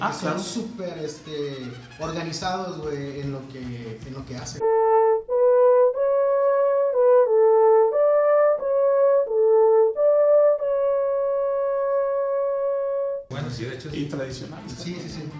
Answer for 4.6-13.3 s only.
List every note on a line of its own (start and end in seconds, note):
4.60 5.23 A4
5.28 5.93 B4
5.93 6.93 C#5
6.93 7.26 B4
7.26 7.92 A4
7.92 8.58 D5
8.59 9.25 C#5
9.26 9.93 A4
9.95 10.58 D5
10.58 13.25 C#5